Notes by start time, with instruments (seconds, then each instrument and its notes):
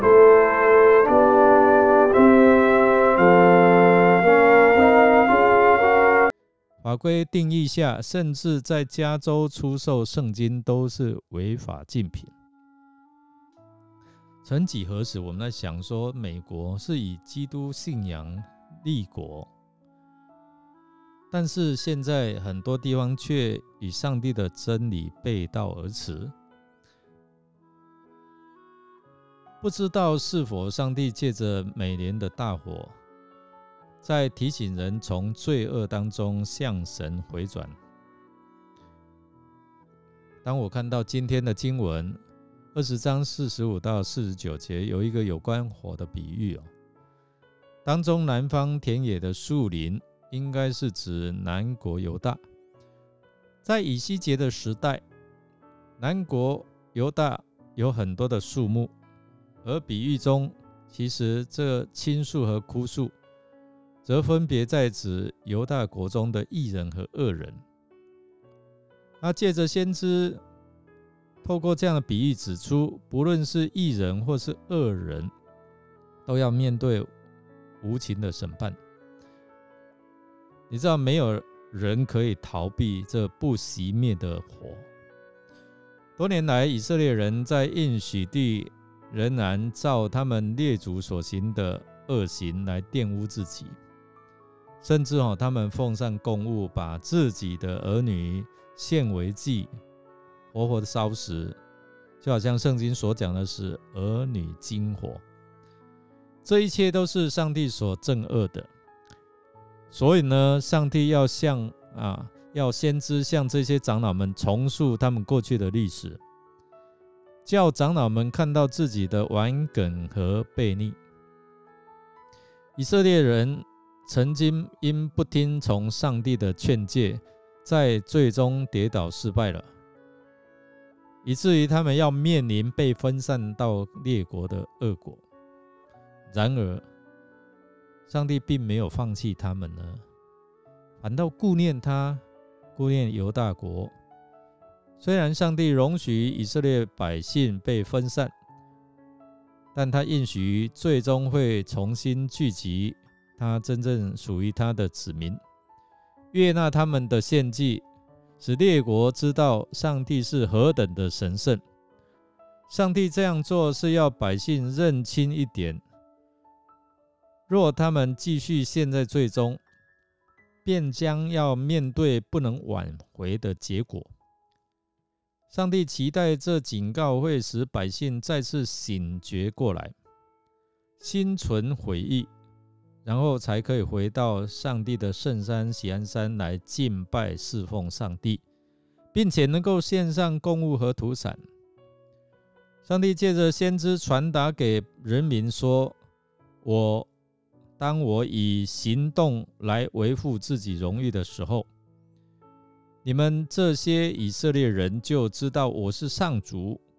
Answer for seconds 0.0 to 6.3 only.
0.00 tuba A3, trombone E4, horn A4, trumpet C5
1.03 tuba B3, trombone D4, horn G4, trumpet D5
2.12 trombone C4, tuba C4, trumpet E5
3.17 tuba F3, horn A4, trumpet F5
4.22 tuba A#3, trombone C#4, horn A#4
4.75 tuba C4, trombone D#4
5.27 tuba C#4, trombone F4, horn G#4
5.78 trombone F#4, horn A#4